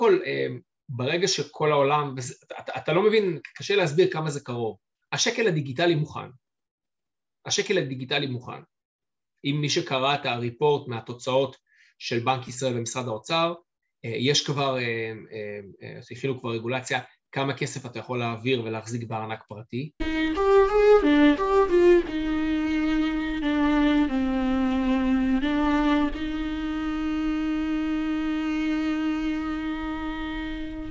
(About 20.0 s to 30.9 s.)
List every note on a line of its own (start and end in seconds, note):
20.00 20.34 D#4
20.35 20.69 G4
20.69 21.02 G#4
21.02 21.36 D4
21.37 21.69 G4
21.69 22.03 F4
22.08 23.42 D#4
23.42 24.08 D4
24.08 25.41 C4
25.41 26.10 D4
26.15 30.91 D#4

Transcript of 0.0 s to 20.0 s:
כל, ברגע שכל העולם, אתה, אתה לא מבין, קשה להסביר כמה זה קרוב, השקל הדיגיטלי מוכן, השקל הדיגיטלי מוכן. אם מי שקרא את הריפורט מהתוצאות של בנק ישראל ומשרד האוצר, אה, יש כבר, אה, אה, כבר רגולציה, כמה כסף אתה יכול להעביר ולהחזיק בארנק פרטי,